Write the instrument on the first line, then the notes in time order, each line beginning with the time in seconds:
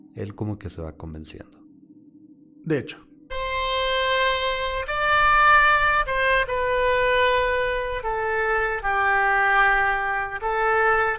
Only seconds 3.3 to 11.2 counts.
oboe
3.30 C5
4.87 D5
6.06 C5
6.47 B4
8.03 A4
8.82 G4
10.41 A4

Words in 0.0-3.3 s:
él como que se va convenciendo. De hecho,